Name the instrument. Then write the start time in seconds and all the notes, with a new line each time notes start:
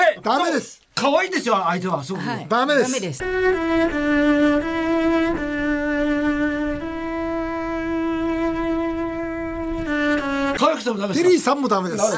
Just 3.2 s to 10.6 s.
cello
3.20 F#4
3.53 E4
3.91 D4
4.61 E4
5.37 D4
6.80 E4
9.86 D4
10.19 C#4